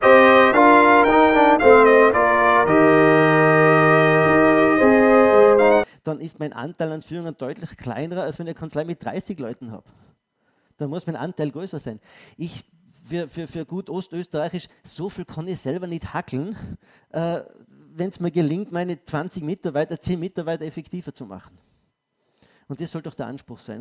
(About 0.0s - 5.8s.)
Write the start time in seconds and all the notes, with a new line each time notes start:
0.01 C4 G4 C5 D#5
0.53 D4 F4 A#4 F5
1.04 D#4 G5
1.33 D4
1.59 A3 C4 C5 F5
1.84 D#5
2.13 A#3 F4 A#4 D5
2.65 D#3 G4 D#5
4.26 D#4
4.77 C4 G#4 C5
5.31 G#3
5.57 D#4 F5
5.71 F#5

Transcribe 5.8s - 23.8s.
dann ist mein Anteil an Führungen deutlich kleinerer, als wenn ich eine Kanzlei mit 30 Leuten habe. Da muss mein Anteil größer sein. Ich für, für, für gut Ostösterreichisch, so viel kann ich selber nicht hackeln, äh, wenn es mir gelingt, meine 20 Mitarbeiter, 10 Mitarbeiter effektiver zu machen. Und das soll doch der Anspruch sein.